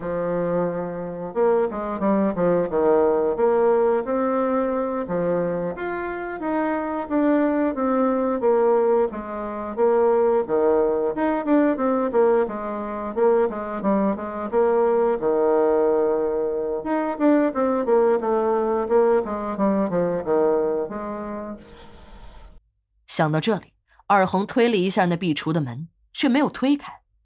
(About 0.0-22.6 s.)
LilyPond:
\new Staff \with { instrumentName = "bassoon" } { \time 4/4 \tempo 4 = 89 f2 ais8 gis8 g8 f8 | dis4 ais4 c'4. f8~ | f8 f'4 dis'4 d'4 c'8~ | c'8 ais4 gis4 ais4 dis8~ |
dis8 dis'8 d'8 c'8 ais8 gis4 ais8 | gis8 g8 gis8 ais4 dis4.~ | dis4 dis'8 d'8 c'8 ais8 a4 | ais8 gis8 g8 f8 dis4 gis4 | }